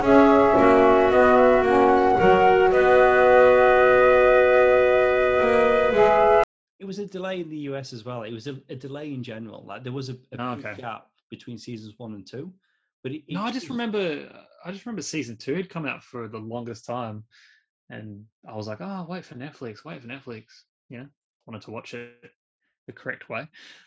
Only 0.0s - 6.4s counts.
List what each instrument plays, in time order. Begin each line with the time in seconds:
0.00 double bass C#4, saxophone C#4, clarinet G#4, flute E5
0.57 double bass A#3, clarinet F#4
1.10 double bass B3, saxophone B3, flute D#5
1.36 flute E5
1.61 double bass A#3, saxophone C#4, flute F#5
2.15 double bass F#3, saxophone F#4, clarinet A#4
2.71 double bass B3, clarinet B4, flute D#5
5.40 double bass A#3
5.92 double bass G#3, saxophone G#4, flute E5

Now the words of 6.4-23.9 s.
It was a delay in the US as well. It was a, a delay in general. Like there was a, a Oh, okay. gap between seasons one and two. But it, No, I just remember. I just remember season two had come out for the longest time, and I was like, "Oh, wait for Netflix. Wait for Netflix." You know, wanted to watch it the correct way.